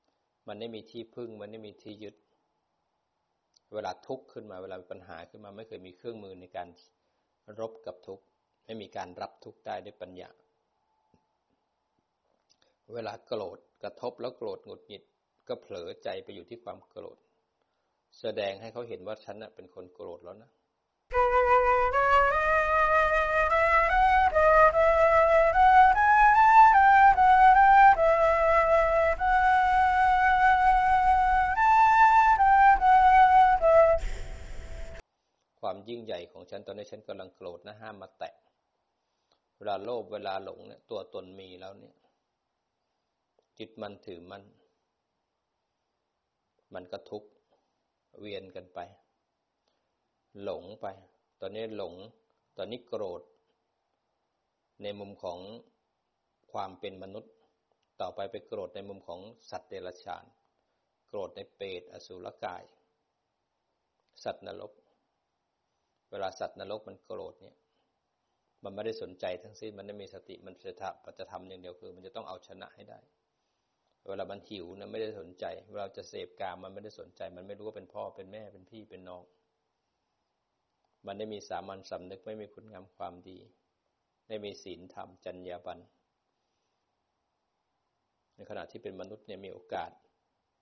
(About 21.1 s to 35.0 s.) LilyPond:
\new Staff \with { instrumentName = "flute" } { \time 4/4 \tempo 4 = 149 b'2 cis''4 dis''4~ | dis''2 e''4 fis''4 | dis''4 e''2 fis''4 | gis''4 a''4 g''4 fis''4 |
g''4 e''2. | fis''1~ | fis''2 a''2 | g''4 fis''2 e''4 | }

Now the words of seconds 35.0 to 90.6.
ความยิ่งใหญ่ของฉันตอนนี้ฉันกำลังโกรธนะห้ามมาแตะเวลาโลภเวลาหลงเนี่ยตัวตนมีแล้วเนี่ยจิตมันถือมันมันก็ทุกเวียนกันไปหลงไปตอนนี้หลงตอนนี้โกรธในมุมของความเป็นมนุษย์ต่อไปไปโกรธในมุมของสัตว์เดรัจฉานโกรธในเปรตอสุรกายสัตว์นรกเวลาสัตว์นรกมันโกรธเนี่ยมันไม่ได้สนใจทั้งสิ้น มันไม่มีสติ มันจะทำจะทำอย่างเดียวคือ มันจะต้องเอาชนะให้ได้เวลามันหิวนะไม่ได้สนใจ เวลาจะเสพกามมันไม่ได้สนใจ มันไม่รู้ว่าเป็นพ่อ เป็นแม่ เป็นพี่ เป็นน้องมันได้มีสามัญสำนึก ไม่มีคุณงามความดีได้มีศีลธรรมจัญญาบันในขณะที่เป็นมนุษย์เนี่ยมีโอกาส